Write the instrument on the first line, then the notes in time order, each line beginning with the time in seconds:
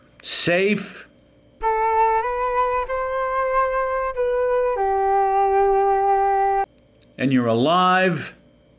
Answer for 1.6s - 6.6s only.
flute
1.62 A4
2.22 B4
2.88 C5
4.14 B4
4.76 G4